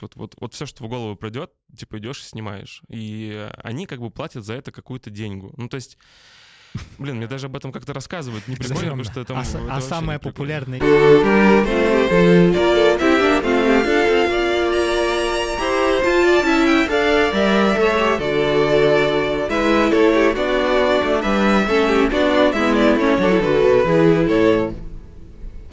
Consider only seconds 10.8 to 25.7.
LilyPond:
<<
  \new Staff \with { instrumentName = "violin" } { \time 4/4 \tempo 4 = 138 a'4 ais'4 c''2 | d''4 e''4 f''2~ | f''4 ais''2. | a''4. g''8 f''4 e''4~ |
e''4 d''2. | e''4 cis''4 d''2 | e''2 d''4 e''8 d''8 | cis''4 b'2 cis''4 | }
  \new Staff \with { instrumentName = "violin" } { \time 4/4 fis'4 g'4 f'8 g'8 a'4 | ais'8 a'8 g'4 f'8 g'8 a'4 | d''2. c''4~ | c''8 d''8 e''4 d''2 |
cis''4 a'2. | b'4 a'8 g'8 fis'2 | b'4 a'8 g'8 fis'4 e'4~ | e'8 a'4. gis'4 a'4 | }
  \new Staff \with { instrumentName = "viola" } { \time 4/4 d'2 c'4 f'4~ | f'4 e'8 d'8 c'4 f'4~ | f'2. g'4 | f'4 e'4 a'4 ais'4 |
a'8 g'8 fis'2. | e'2 d'2~ | d'4 cis'4 d'4 b4 | cis'8 d'16 e'16 fis'4 e'2 | }
  \new Staff \with { instrumentName = "cello" } { \time 4/4 d4 g4 a4 f4 | ais4 c'8 ais8 a4 d'8 c'8 | ais2. e'4 | f'4 cis'4 d'4 g4 |
a4 d2. | gis4 a4 b4. a8 | g4 a4 b4 gis4 | a8 fis8 d8 b,8 e4 a,4 | }
>>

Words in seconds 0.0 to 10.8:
вот, вот, вот все, что в голову придет, типа идешь и снимаешь. И они как бы платят за это какую-то деньгу. Ну, то есть, блин, мне даже об этом как-то рассказывать не прикольно, потому что там... А, это а самое популярное